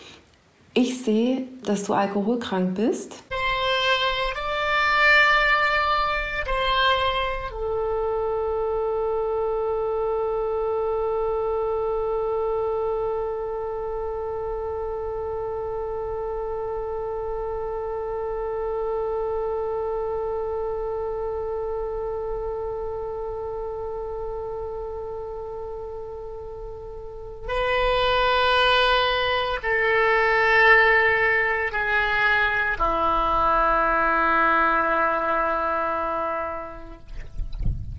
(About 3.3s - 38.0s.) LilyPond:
\new Staff \with { instrumentName = "oboe" } { \time 4/4 \tempo 4 = 57 c''4 d''2 c''4 | a'1~ | a'1~ | a'1~ |
a'1~ | a'2. b'4~ | b'4 a'2 gis'4 | e'1 | }